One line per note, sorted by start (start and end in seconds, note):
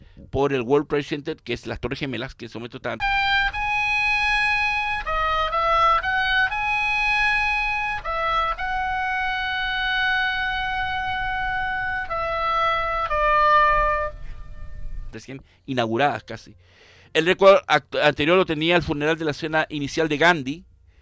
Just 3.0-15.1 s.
3.00 3.50 G5
3.53 5.04 G#5
5.05 5.51 D#5
5.51 6.01 E5
6.02 6.50 F#5
6.50 8.01 G#5
8.04 8.54 E5
8.57 12.09 F#5
12.09 13.09 E5
13.09 14.10 D5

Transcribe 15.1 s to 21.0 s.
recién inauguradas casi. El récord anterior lo tenía el funeral de la escena inicial de Gandhi,